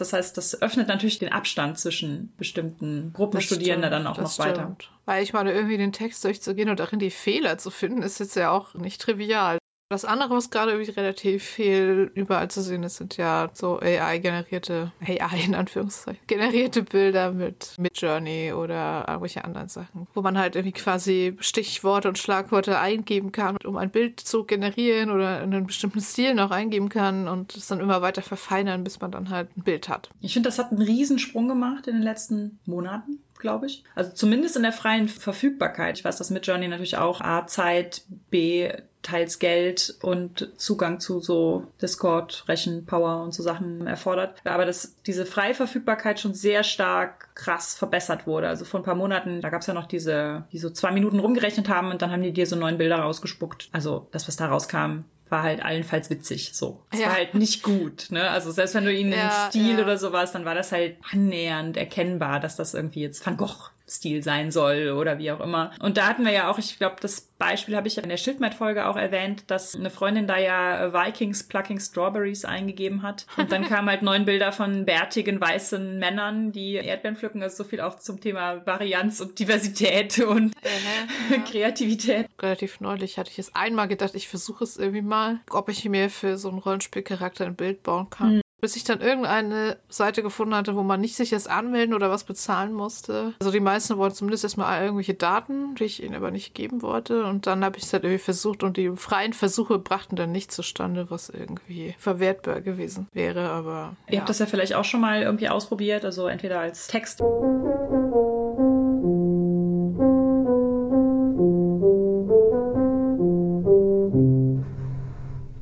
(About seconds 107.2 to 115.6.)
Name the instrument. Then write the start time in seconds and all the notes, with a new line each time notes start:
tuba
107.20 A#3
107.41 C4
107.65 C#4
107.90 C4
108.11 A#3
108.57 C4
109.02 F3
109.98 C4
110.44 B3
110.89 C4
111.37 F3
111.80 G3
112.28 A3
112.51 B3
112.74 C4
113.18 F3
113.65 G3
114.12 C3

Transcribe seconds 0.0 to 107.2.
Das heißt, das öffnet natürlich den Abstand zwischen bestimmten Gruppen Das Studierender stimmt, dann auch noch weiter. stimmt. Weil ich meine, irgendwie den Text durchzugehen und darin die Fehler zu finden, ist jetzt ja auch nicht trivial. Das andere, was gerade irgendwie relativ viel überall zu sehen ist, sind ja so AI-generierte, AI in Anführungszeichen, generierte Bilder mit, mit Journey oder irgendwelche anderen Sachen, wo man halt irgendwie quasi Stichworte und Schlagworte eingeben kann, um ein Bild zu generieren oder in einen bestimmten Stil noch eingeben kann und es dann immer weiter verfeinern, bis man dann halt ein Bild hat. Ich finde, das hat einen Riesensprung gemacht in den letzten Monaten, glaube ich. Also zumindest in der freien Verfügbarkeit. Ich weiß, dass Midjourney natürlich auch A, Zeit, B, teils Geld und Zugang zu so Discord, Rechenpower und so Sachen erfordert. Aber dass diese freie Verfügbarkeit schon sehr stark krass verbessert wurde. Also vor ein paar Monaten, da gab es ja noch diese, die so zwei Minuten rumgerechnet haben und dann haben die dir so neun Bilder rausgespuckt. Also das, was da rauskam, war halt allenfalls witzig. So. Es Ja. war halt nicht gut, ne? Also selbst wenn du ihnen Ja, den Stil ja. oder sowas, dann war das halt annähernd erkennbar, dass das irgendwie jetzt Van Gogh Stil sein soll oder wie auch immer. Und da hatten wir ja auch, ich glaube, das Beispiel habe ich ja in der Schildmeid-Folge auch erwähnt, dass eine Freundin da ja äh, Vikings Plucking Strawberries eingegeben hat. Und dann kamen halt neun Bilder von bärtigen weißen Männern, die Erdbeeren pflücken. Also so viel auch zum Thema Varianz und Diversität und Kreativität. relativ neulich hatte ich es einmal gedacht, ich versuche es irgendwie mal, ob ich mir für so einen Rollenspielcharakter ein Bild bauen kann. Bis ich dann irgendeine Seite gefunden hatte, wo man nicht sich erst anmelden oder was bezahlen musste. Also die meisten wollten zumindest erstmal irgendwelche Daten, die ich ihnen aber nicht geben wollte. Und dann habe ich es halt irgendwie versucht und die freien Versuche brachten dann nicht zustande, was irgendwie verwertbar gewesen wäre. Aber Ihr habt das ja vielleicht auch schon mal irgendwie ausprobiert, also entweder als Text